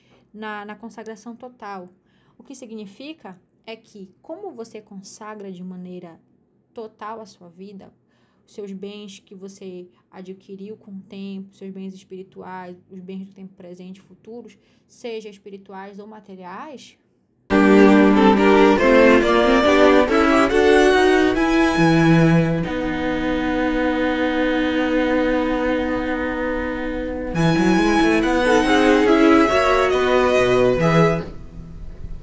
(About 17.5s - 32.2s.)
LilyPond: <<
  \new Staff \with { instrumentName = "violin" } { \time 4/4 \tempo 4 = 140 g'4. a'8 ais'4 c''4 | d''2 e''4 fis''4~ | fis''4 gis''2. | fis''1~ |
fis''1~ | fis''2. gis''4~ | gis''4 fis''2 e''4~ | e''4 dis''2 e''4 | }
  \new Staff \with { instrumentName = "violin" } { \time 4/4 d'2 g'4 f'4~ | f'4 g'4 e'4 a'4 | b'1~ | b'1~ |
b'1~ | b'1~ | b'4. a'8 gis'2 | cis''4 b'2. | }
  \new Staff \with { instrumentName = "viola" } { \time 4/4 ais4. c'8 d'4 c'4 | ais8 c'8 d'4 a'8 g'8 fis'4~ | fis'4 e'2. | dis'1~ |
dis'1~ | dis'2. e'4~ | e'4. dis'4. e'4 | fis'2. gis'4 | }
  \new Staff \with { instrumentName = "cello" } { \time 4/4 g2. a4 | ais4 b4 cis'4 d'4 | dis'4 e'4 e2 | b1~ |
b1~ | b2. e8 fis8 | gis8 a8 b4 c'4 cis'4 | ais4 b4 b,4 e4 | }
>>